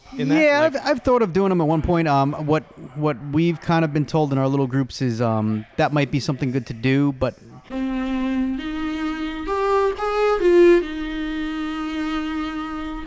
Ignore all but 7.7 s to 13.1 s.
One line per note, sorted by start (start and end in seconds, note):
7.70 8.58 C4
8.58 9.46 D#4
9.46 9.91 G4
9.98 10.40 G#4
10.40 10.81 F4
10.81 13.05 D#4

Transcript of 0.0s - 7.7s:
in that. yeah, Like, I've, I've thought of doing them at one point. Um, what what we've kind of been told in our little groups is um, that might be something good to do, but